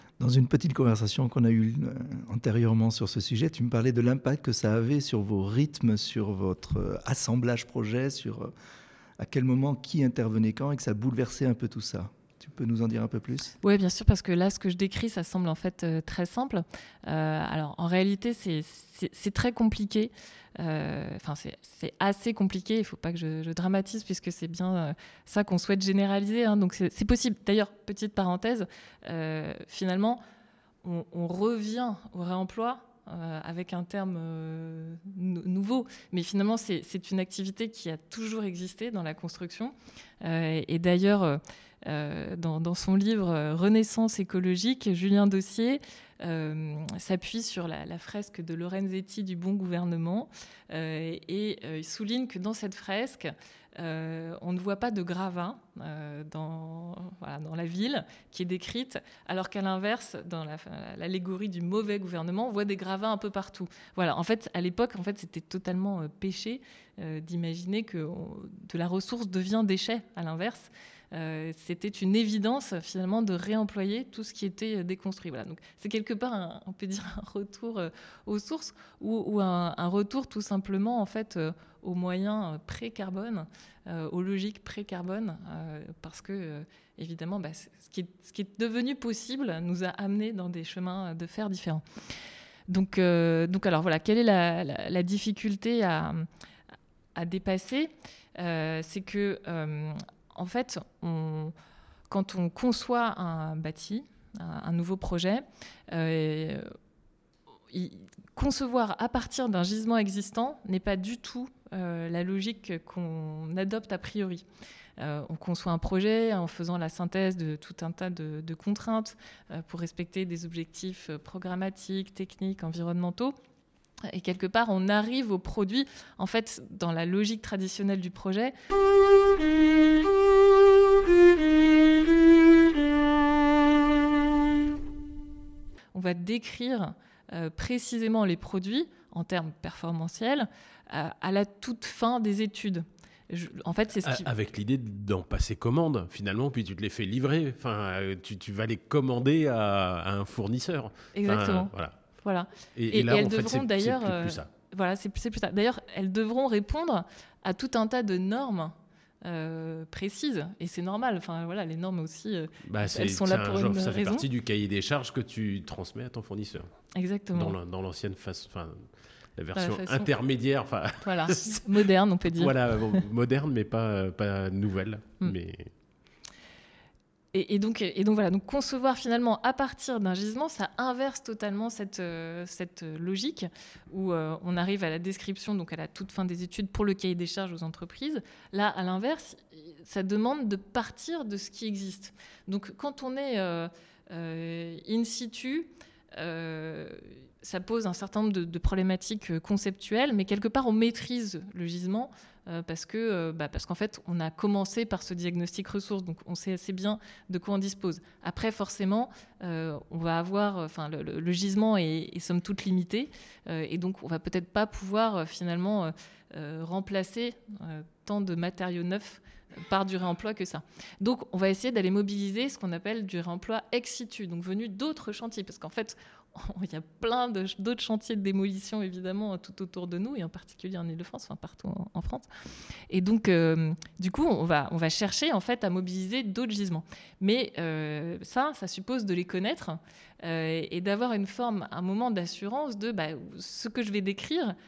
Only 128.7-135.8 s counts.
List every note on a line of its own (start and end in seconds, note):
128.70 129.37 G4
129.37 130.03 D#4
130.03 131.04 G4
131.06 131.37 F4
131.37 132.04 D#4
132.06 132.73 E4
132.73 134.76 D4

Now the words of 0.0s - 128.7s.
Dans une petite conversation qu'on a eue antérieurement sur ce sujet, tu me parlais de l'impact que ça avait sur vos rythmes, sur votre assemblage projet, sur à quel moment qui intervenait quand et que ça bouleversait un peu tout ça. Tu peux nous en dire un peu plus? Oui, bien sûr, parce que là, ce que je décris, ça semble en fait très simple. alors, en réalité, c'est très compliqué. Euh, enfin, c'est assez compliqué. Il ne faut pas que je, dramatise puisque c'est bien euh, ça qu'on souhaite généraliser. Hein. donc c'est possible. D'ailleurs, petite parenthèse, euh, finalement, on, revient au réemploi avec un terme nouveau. Mais finalement, c'est une activité qui a toujours existé dans la construction. et d'ailleurs, dans, son livre Renaissance écologique, Julien Dossier euh, s'appuie sur la, fresque de Lorenzetti du bon gouvernement euh, et euh, il souligne que dans cette fresque, on ne voit pas de gravats dans, dans la ville qui est décrite, alors qu'à l'inverse, dans l'allégorie du mauvais gouvernement, on voit des gravats un peu partout. Voilà, en fait, à l'époque, en fait, c'était totalement péché d'imaginer que de la ressource devient déchet, à l'inverse. Euh, c'était une évidence finalement de réemployer tout ce qui était déconstruit. Voilà. C'est quelque part, on peut dire, un retour euh, aux sources ou, un, retour tout simplement en fait euh, aux moyens pré-carbone, aux logiques pré-carbone, parce que évidemment, bah, ce, qui est, devenu possible nous a amené dans des chemins de fer différents. Donc, alors voilà, quelle est la, difficulté à, dépasser C'est que en fait, quand on conçoit un bâti, un, nouveau projet, euh, concevoir à partir d'un gisement existant n'est pas du tout euh, la logique qu'on adopte a priori. Euh, on conçoit un projet en faisant la synthèse de tout un tas de, contraintes pour respecter des objectifs programmatiques, techniques, environnementaux. Et quelque part, on arrive au produit. En fait, dans la logique traditionnelle du projet,